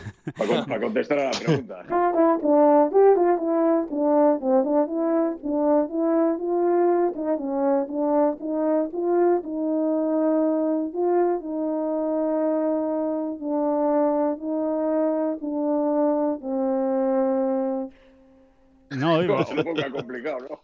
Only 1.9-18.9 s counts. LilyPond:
\new Staff \with { instrumentName = "horn" } { \time 4/4 \tempo 4 = 120 f'8 e'8 d'4 g'8 f'8 e'4 | d'4 c'8 d'8 e'4 d'4 | e'4 f'4. dis'8 cis'4 | d'4 dis'4 f'4 dis'4~ |
dis'2 f'4 dis'4~ | dis'2. d'4~ | d'4 dis'2 d'4~ | d'4 c'2. | }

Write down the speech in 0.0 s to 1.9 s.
Para, para contestar a la pregunta.